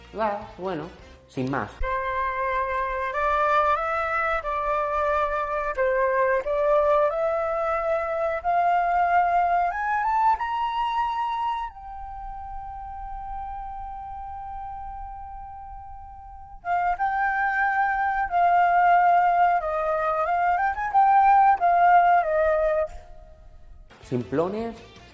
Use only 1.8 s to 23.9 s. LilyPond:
\new Staff \with { instrumentName = "flute" } { \time 4/4 \tempo 4 = 91 c''2 d''4 e''4 | d''2 c''4 d''4 | e''2 f''2 | gis''8 a''8 ais''2 g''4~ |
g''1~ | g''2~ g''8 f''8 g''4~ | g''4 f''2 dis''4 | f''8 g''16 gis''16 g''4 f''4 dis''4 | }